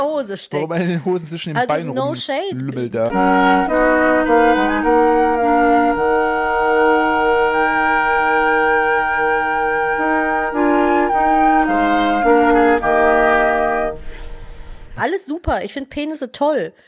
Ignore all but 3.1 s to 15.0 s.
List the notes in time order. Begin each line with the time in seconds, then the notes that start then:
3.10 F#3 C#4 A#4 F#5
3.66 B3 D#4 F#4 D#5
4.24 A#3 B4 F5
4.54 G#3 F#5
4.67 G#5
4.83 A#3 A#4 F#5
5.36 D4 F5
5.95 D#3 D#4 F#5
7.52 G5
9.97 D#4
10.52 D4 F4 G#5
11.08 D#4 G5
11.65 G#3 C5 F5
12.22 A#3 D4 A#4
12.53 G#4
12.78 D#3 A#3 G4 D#5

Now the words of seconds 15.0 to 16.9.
Alles super. Ich finde Penisse toll.